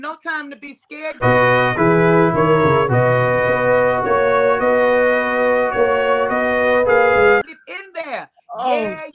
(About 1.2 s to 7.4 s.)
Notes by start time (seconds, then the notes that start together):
1.20 B2 F#4 B4 D#5
1.75 E3 E4 G#4 B4
2.34 D#3 A#4 C#5
2.63 C#3
2.88 B2 F#4 B4 D#5
3.46 B3
4.01 A#3 C#5
4.59 B3 B4 D#5
5.71 A#3 C#5
6.29 B3 B4 D#5
6.85 A#3 G#4 F5
7.15 G#3